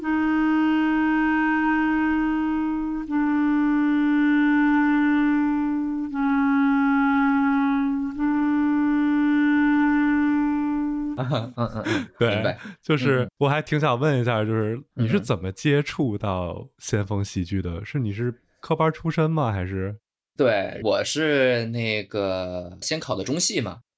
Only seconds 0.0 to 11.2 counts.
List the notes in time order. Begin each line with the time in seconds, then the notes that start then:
0.00 D#4
3.07 D4
6.10 C#4
8.14 D4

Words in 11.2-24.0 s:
嗯嗯，对，就是我还挺想问一下，就是你是怎么接触到先锋戏剧的？是你是科班出身吗？还是？对，我是那个先考的中戏嘛，